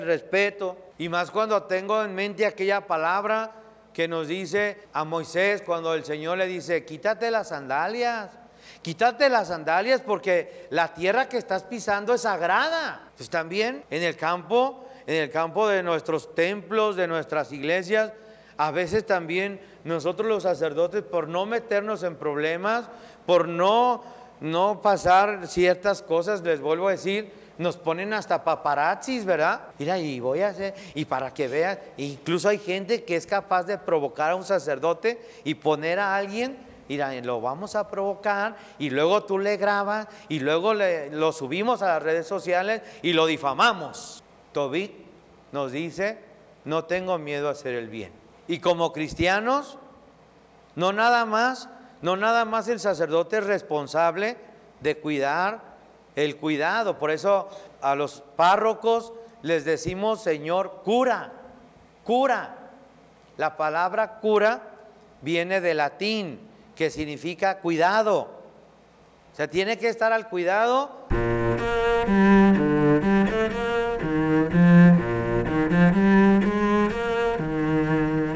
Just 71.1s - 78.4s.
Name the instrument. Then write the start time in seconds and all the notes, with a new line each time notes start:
cello
71.11 A#2
71.58 A#3
72.06 G3
72.57 D3
73.02 G3
73.30 A3
73.50 A#3
74.02 D#3
74.52 F3
74.97 A#2
75.47 D#3
75.70 F3
75.93 G3
76.44 G#3
76.90 A#3
77.38 D#3